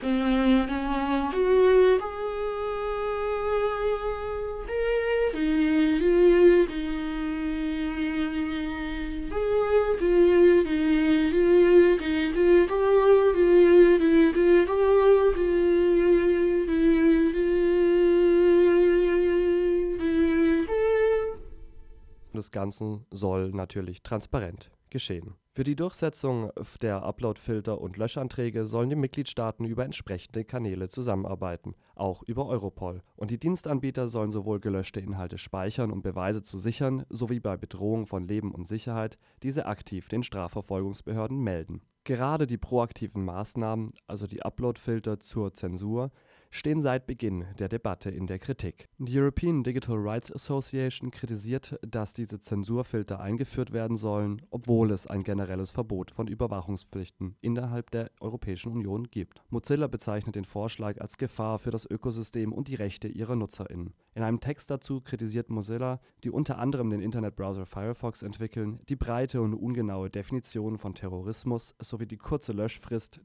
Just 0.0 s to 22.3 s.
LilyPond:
\new Staff \with { instrumentName = "viola" } { \time 4/4 \tempo 4 = 90 c'4 cis'4 fis'4 gis'4~ | gis'2. ais'4 | dis'4 f'4 dis'2~ | dis'2 gis'4 f'4 |
dis'4 f'4 dis'8 f'8 g'4 | f'4 e'8 f'8 g'4 f'4~ | f'4 e'4 f'2~ | f'2 e'4 a'4 | }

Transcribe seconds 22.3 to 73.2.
des Ganzen soll natürlich transparent geschehen. Für die Durchsetzung der Upload-Filter und Löschanträge sollen die Mitgliedstaaten über entsprechende Kanäle zusammenarbeiten, auch über Europol, und die Dienstanbieter sollen sowohl gelöschte Inhalte speichern, um Beweise zu sichern, sowie bei Bedrohung von Leben und Sicherheit diese aktiv den Strafverfolgungsbehörden melden. Gerade die proaktiven Maßnahmen, also die Upload-Filter zur Zensur, stehen seit Beginn der Debatte in der Kritik. Die European Digital Rights Association kritisiert, dass diese Zensurfilter eingeführt werden sollen, obwohl es ein generelles Verbot von Überwachungspflichten innerhalb der Europäischen Union gibt. Mozilla bezeichnet den Vorschlag als Gefahr für das Ökosystem und die Rechte ihrer NutzerInnen. In einem Text dazu kritisiert Mozilla, die unter anderem den Internetbrowser Firefox entwickeln, die breite und ungenaue Definition von Terrorismus sowie die kurze Löschfrist,